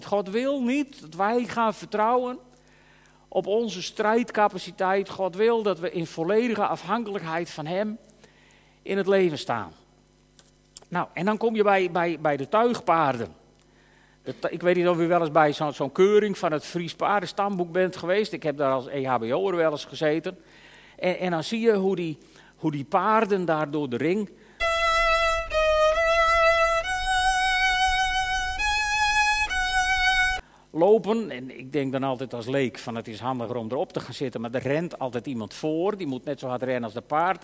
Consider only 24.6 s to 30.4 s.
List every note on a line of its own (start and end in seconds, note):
24.60 25.47 E5
25.51 25.94 D#5
25.94 26.83 E5
26.83 28.58 F#5
28.58 29.47 G#5
29.49 30.38 F#5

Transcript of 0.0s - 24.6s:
God wil niet dat wij gaan vertrouwen op onze strijdcapaciteit. God wil dat we in volledige afhankelijkheid van Hem in het leven staan. Nou, en dan kom je bij, bij, bij de tuigpaarden. ik weet niet of u wel eens bij zo'n keuring van het Fries Paardenstamboek bent geweest. Ik heb daar als EHBO'er wel eens gezeten. En, en dan zie je hoe die, hoe die paarden daar door de ring